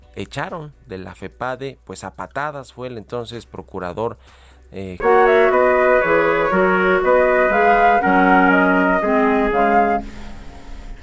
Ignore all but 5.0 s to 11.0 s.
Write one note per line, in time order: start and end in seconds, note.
5.00 5.49 A#3
5.00 6.02 F#4
5.00 5.50 C#5
5.00 5.26 F#5
5.26 5.51 E5
5.49 5.99 B3
5.49 6.51 B4
5.49 6.01 D#5
6.01 6.50 E3
6.01 6.50 G#4
6.01 7.01 C#5
6.50 7.00 F#3
6.50 7.50 F#4
6.50 7.01 A#4
7.02 7.48 B3
7.02 8.02 B4
7.02 7.52 D#5
7.48 7.98 G#3
7.48 8.00 G#4
7.48 8.00 F5
8.00 9.01 F#3
8.00 9.00 C#4
8.00 9.02 A#4
8.00 8.50 F#5
8.50 9.50 D#5
9.01 9.50 G#3
9.01 9.51 C4
9.01 10.02 G#4
9.50 10.00 C#3
9.50 10.01 G#3
9.50 10.02 F5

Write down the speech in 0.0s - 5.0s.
echaron de la FEPADE, pues a patadas fue el entonces procurador eh,